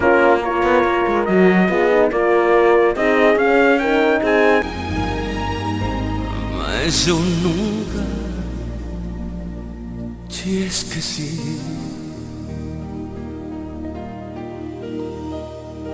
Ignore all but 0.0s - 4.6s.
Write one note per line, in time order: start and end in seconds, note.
0.00 0.62 A#3
0.00 0.41 C#4
0.00 0.40 F4
0.00 0.42 A#4
0.40 1.27 F4
0.40 1.67 A#4
0.40 1.25 C#5
0.62 0.83 B3
0.84 1.05 A#3
1.07 1.27 G#3
1.25 1.68 F#3
1.25 1.69 F#4
1.25 2.10 D#5
1.68 2.11 B3
1.68 1.90 F4
1.68 2.10 G#4
1.90 2.12 D#4
2.10 2.96 A#3
2.10 2.96 F4
2.10 2.95 A#4
2.10 2.96 D5
2.96 3.35 C4
2.96 3.38 D#4
2.96 3.80 G#4
2.96 3.38 D#5
3.35 4.20 C#4
3.35 3.81 C#4
3.35 3.78 F5
3.78 4.62 D#4
3.78 4.21 A#4
3.78 4.21 G5
4.21 4.62 C4
4.21 4.62 G#4
4.21 4.62 G#5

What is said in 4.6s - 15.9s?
Mas eu nunca te esqueci.